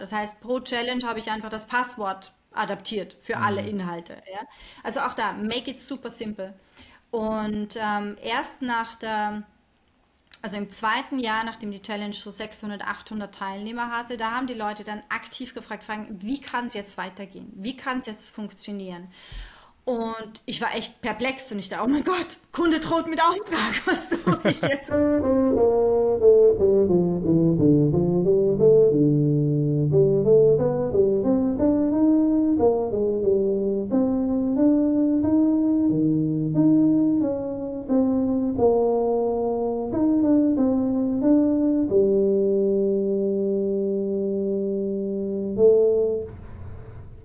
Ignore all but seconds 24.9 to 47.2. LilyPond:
\new Staff \with { instrumentName = "tuba" } { \time 4/4 \tempo 4 = 90 d'8 c'8 ais4 a8 g8 f8 e8 | d8 f8 g8 a8 d4. g8 | a8 b8 g8 c'8 d'8 dis'4 ais8 | gis8 g4 c'4 d'4 dis'8~ |
dis'8 dis4 dis'4 cis'4 c'8~ | c'8 ais2 dis'8 d'8 c'8~ | c'8 d'4 g2~ g8~ | g2. a4 | }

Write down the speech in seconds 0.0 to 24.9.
Das heißt, pro Challenge habe ich einfach das Passwort adaptiert für mhm. alle Inhalte. Ja? Also auch da, make it super simple. Und ähm, erst nach der, also im zweiten Jahr, nachdem die Challenge so 600, 800 Teilnehmer hatte, da haben die Leute dann aktiv gefragt, fragen, wie kann es jetzt weitergehen? Wie kann es jetzt funktionieren? Und ich war echt perplex und ich dachte, oh mein Gott, Kunde droht mit Auftrag, was tue ich jetzt?